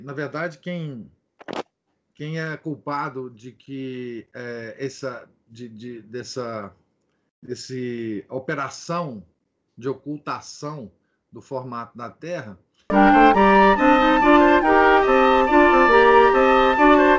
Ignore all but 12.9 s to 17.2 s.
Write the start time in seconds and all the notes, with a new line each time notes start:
12.90 G3 D4 A#4 G5
13.12 A3 C5
13.33 G3 G4 D5 A#5
13.76 C4 D4 D#5 A5
13.98 D#4
14.21 D4 F4 D5
14.40 C5
14.61 D#4 G4 A#4 G5
15.01 C4 D#5 A5
15.46 D4 F4 D5
15.71 C4
15.87 A#3 G4 A#5
16.33 C4 D#5 A5
16.76 D4 F#4 D5
16.97 C5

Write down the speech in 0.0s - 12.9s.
na verdade, quem, quem é culpado de que é, essa, de, de, dessa desse operação de ocultação do formato da Terra